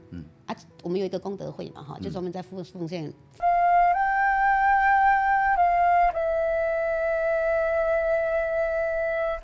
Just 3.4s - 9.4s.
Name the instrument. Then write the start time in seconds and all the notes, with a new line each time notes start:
flute
3.40 F5
3.93 G5
5.56 F5
6.13 E5